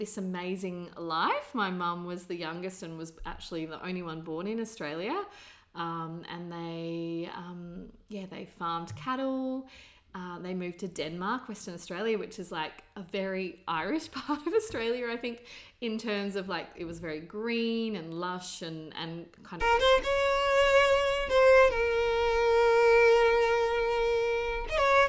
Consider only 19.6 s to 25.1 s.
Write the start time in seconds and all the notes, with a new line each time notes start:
19.60 A#4
19.79 C5
20.03 C#5
21.29 C5
21.70 A#4
24.69 D#5
24.77 C#5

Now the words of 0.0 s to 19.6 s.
this amazing life. My mum was the youngest and was actually the only one born in Australia. Um, and they, um, yeah, they farmed cattle uh, they moved to Denmark, Western Australia, which is like a very Irish part of Australia, I think, in terms of like it was very green and lush and, and kind